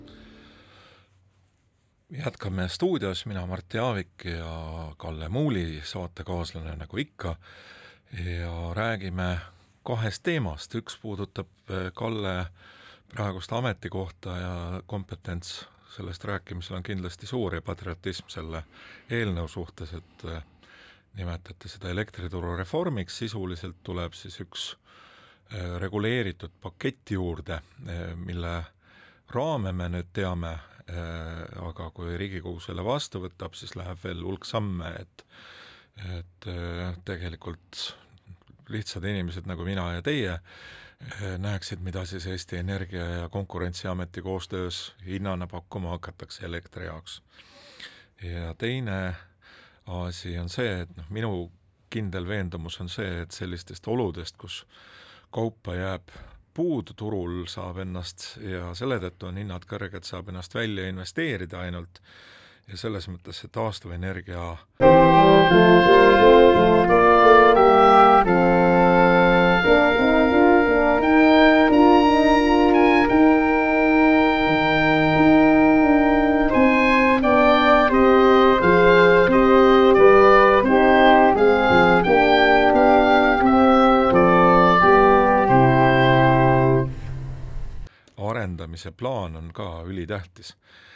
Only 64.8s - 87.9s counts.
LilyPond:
<<
  \new Staff \with { instrumentName = "oboe" } { \time 4/4 \tempo 4 = 87 c''2. d''4 | e''4 f''2.~ | f''4 g''4 ais''4. gis''8 | g''1~ |
g''4 gis''4 g''4 dis''4 | f''4 dis''4 d''4 c''4 | f''4 g''4 f''4 e''4 | d''2 c''2 | }
  \new Staff \with { instrumentName = "flute" } { \time 4/4 g'4 f'2. | g'4 a'2 ais'4~ | ais'1~ | ais'1~ |
ais'4 c''4 d''4 c''4~ | c''2 b'4 g'4 | gis'4 g'2. | a'4 g'2. | }
  \new Staff \with { instrumentName = "horn" } { \time 4/4 c'8 g8 a8 ais8 c'8 a8 ais4~ | ais4 c'2 d'8 dis'8 | f'8 d'8 dis'4 f'8 dis'8 f'4 | dis'1~ |
dis'2 d'4 g'4 | gis'4 g'2 dis'4 | c'4 d'2 c'4~ | c'4 b4 e'2 | }
  \new Staff \with { instrumentName = "tuba" } { \time 4/4 e4 f8 g8 a8 f8 ais8 a8 | g4 f2 ais8 c'8 | d'8 ais8 dis'4 d'2 | dis'2 dis4 dis'4 |
d'4 c'4 b4 c'4 | f4 c'4 g4 c'4 | gis8 f8 ais4 b4 c'4 | f4 g4 c2 | }
>>